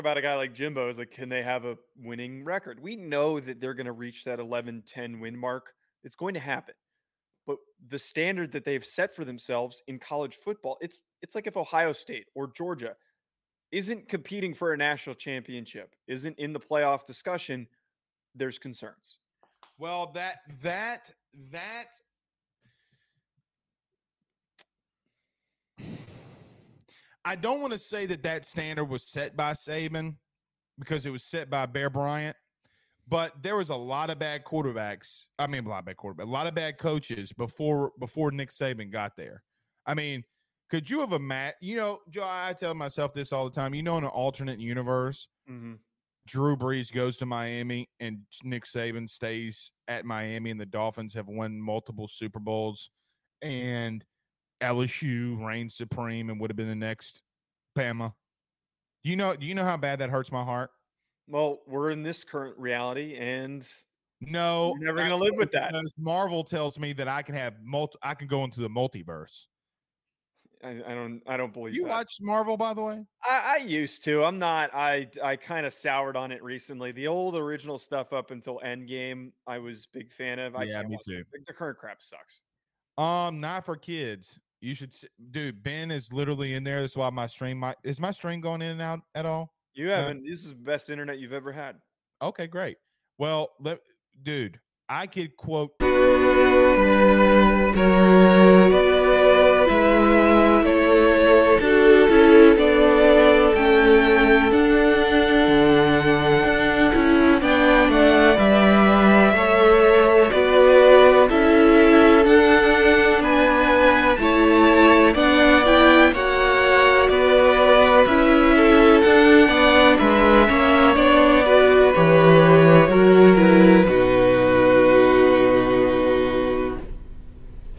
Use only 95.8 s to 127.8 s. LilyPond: <<
  \new Staff \with { instrumentName = "violin" } { \time 4/4 \tempo 4 = 62 b'2 cis''4 d''4 | e''4 cis''4 a'4 d''4 | g''4 fis''2. | g''8 fis''8 e''2 d''4 |
e''4 fis''4 gis''4 a''4 | fis''8 g''8 fis''4 d''4 e''4 | fis''4 e''4 d''4 cis''4~ | cis''8 b'2.~ b'8 | }
  \new Staff \with { instrumentName = "violin" } { \time 4/4 fis'4 b'4 ais'4 b'4~ | b'4 a'2.~ | a'1 | d''2 cis''4 b'4 |
a'2 b'4 cis''4 | d''4 cis''4 b'4. a'8~ | a'8 d''8 b'8 cis''4 b'4. | ais'4 fis'2. | }
  \new Staff \with { instrumentName = "viola" } { \time 4/4 d'2 fis'2 | e'2 fis'8 e'8 d'4 | cis'4 d'2~ d'8 e'8 | d'4 b'4 a'4 fis'4 |
e'4 d'2 e'4 | d'8 e'8 fis'2 e'4 | d'4. cis'8 d'8 fis'8 g'4 | fis'8 e'8 dis'2. | }
  \new Staff \with { instrumentName = "cello" } { \time 4/4 b4 g4 fis4 b4 | gis4 a4 d'8 cis'8 b4 | a4 d'4 d4 d'8 cis'8 | b8 a8 g4 a4 b4 |
cis'4 d'4 b4 a4 | b4 ais4 b4 cis'4 | d'8 b8 gis8 ais8 b4 e4 | fis4 b,2. | }
>>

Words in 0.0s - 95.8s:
about a guy like Jimbo, is like, can they have a winning record? We know that they're going to reach that 11 10 win mark. It's going to happen. But the standard that they've set for themselves in college football, it's it's like if Ohio State or Georgia isn't competing for a national championship, isn't in the playoff discussion, there's concerns. Well, that that that I don't want to say that that standard was set by Saban because it was set by Bear Bryant, but there was a lot of bad quarterbacks. I mean, a lot of bad quarterbacks, a lot of bad coaches before before Nick Saban got there. I mean, could you have a mat? You know, Joe, I tell myself this all the time. You know, in an alternate universe, Mm-hmm. Drew Brees goes to Miami and Nick Saban stays at Miami, and the Dolphins have won multiple Super Bowls, and LSU reigns supreme and would have been the next Bama. Do you know? Do you know how bad that hurts my heart? Well, we're in this current reality, and No, You're never gonna live with that. Marvel tells me that I can have multi. I can go into the multiverse. I, I don't, I don't believe You that. watch Marvel, by the way? I, I used to. I'm not. I I kind of soured on it recently. The old original stuff up until Endgame, I was big fan of. I Yeah, me too. it. The current crap sucks. Um, not for kids. You should, dude. Ben is literally in there. That's why my stream. My is my stream going in and out at all? You haven't. This is the best internet you've ever had. Okay, great. Well, let, dude, I could quote